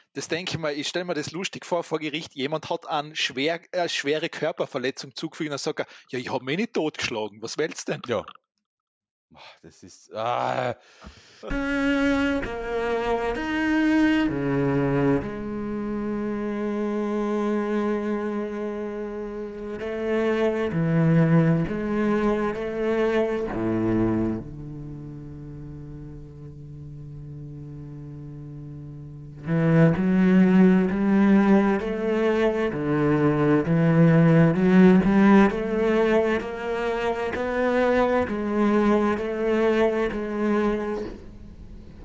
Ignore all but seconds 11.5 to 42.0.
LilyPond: \new Staff \with { instrumentName = "cello" } { \time 4/4 \tempo 4 = 65 cis'4 ais4 dis'4 cis4 | gis1~ | gis4 a4 e4 gis4 | a4 a,4 d2~ |
d2.~ d8 e8 | fis4 g4 a4 d4 | e4 fis8 g8 a4 ais4 | b4 gis4 a4 gis4 | }